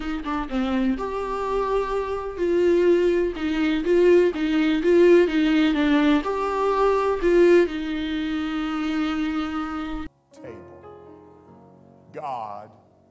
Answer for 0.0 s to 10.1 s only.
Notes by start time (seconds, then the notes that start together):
0.00 D#4
0.24 D4
0.49 C4
0.97 G4
2.37 F4
3.36 D#4
3.84 F4
4.34 D#4
4.82 F4
5.27 D#4
5.74 D4
6.24 G4
7.22 F4
7.66 D#4